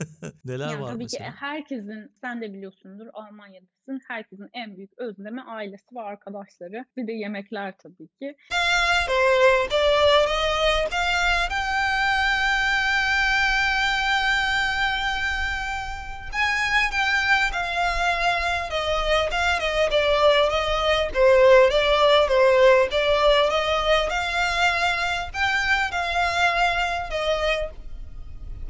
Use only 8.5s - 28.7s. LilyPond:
\new Staff \with { instrumentName = "violin" } { \time 4/4 \tempo 4 = 100 f''4 c''4 d''4 dis''4 | f''4 g''2.~ | g''1~ | g''4 gis''4 g''4 f''4~ |
f''4 dis''4 f''8 dis''8 d''4 | dis''4 c''4 d''4 c''4 | d''4 dis''4 f''2 | g''4 f''2 dis''4 | }